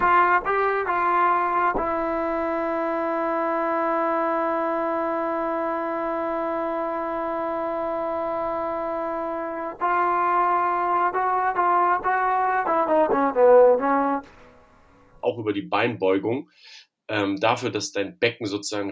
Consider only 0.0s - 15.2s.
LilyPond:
\new Staff \with { instrumentName = "trombone" } { \time 4/4 \tempo 4 = 135 f'4 g'4 f'2 | e'1~ | e'1~ | e'1~ |
e'1~ | e'2 f'2~ | f'4 fis'4 f'4 fis'4~ | fis'8 e'8 dis'8 cis'8 b4 cis'4 | }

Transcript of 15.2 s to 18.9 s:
auch über die Beinbeugung. Ähm, dafür, dass dein Becken sozusagen